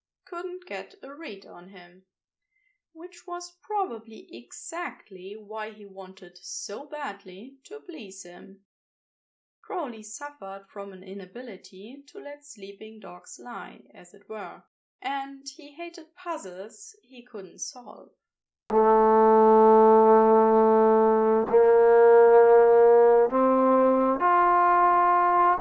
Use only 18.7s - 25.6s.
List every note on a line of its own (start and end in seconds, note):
18.70 21.47 A3
21.49 23.29 A#3
23.29 24.19 C4
24.19 25.58 F4